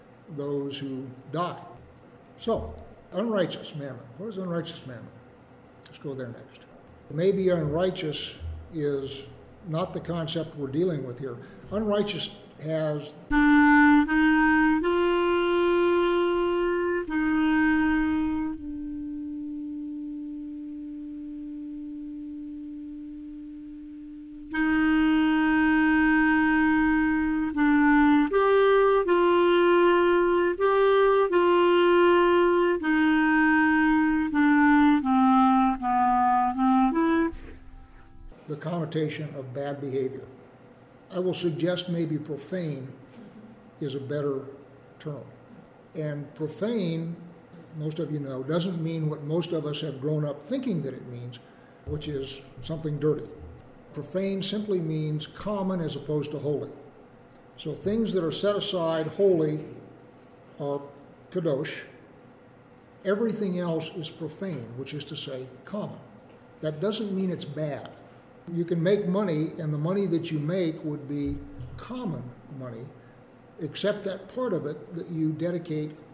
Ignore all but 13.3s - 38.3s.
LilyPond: \new Staff \with { instrumentName = "clarinet" } { \time 4/4 \tempo 4 = 80 d'4 dis'4 f'2~ | f'4 dis'2 d'4~ | d'1~ | d'2. dis'4~ |
dis'2. d'4 | g'4 f'2 g'4 | f'2 dis'2 | d'4 c'4 b4 c'8 e'8 | }